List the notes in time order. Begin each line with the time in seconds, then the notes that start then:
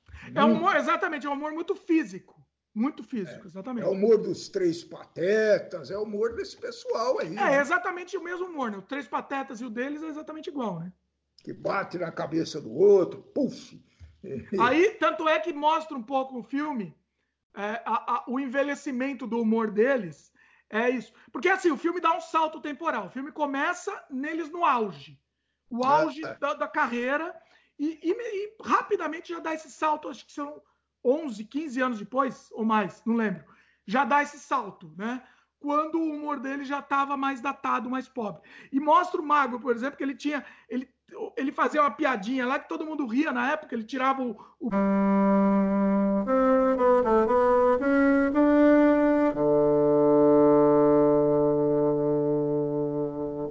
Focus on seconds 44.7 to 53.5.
44.70 G3
46.25 C4
46.77 B3
47.03 A3
47.26 B3
47.79 C#4
48.33 D4
49.34 D3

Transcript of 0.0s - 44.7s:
É um humor, exatamente, é um humor muito físico. Muito físico, é, exatamente. É o humor dos Três Patetas, é o humor desse pessoal aí. É, né? exatamente o mesmo humor, né? O Três Patetas e o deles é exatamente igual, né? Que bate na cabeça do outro, puf! Aí, tanto é que mostra um pouco o filme, é, a, a, o envelhecimento do humor deles. É isso. Porque assim, o filme dá um salto temporal. O filme começa neles no auge. O auge é, é. Da, da carreira e, e, e, rapidamente já dá esse salto, acho que são 11, 15 anos depois, ou mais, não lembro. Já dá esse salto, né? Quando o humor dele já estava mais datado, mais pobre. E mostra o Magro, por exemplo, que ele tinha. Ele, ele fazia uma piadinha lá que todo mundo ria na época, ele tirava o, o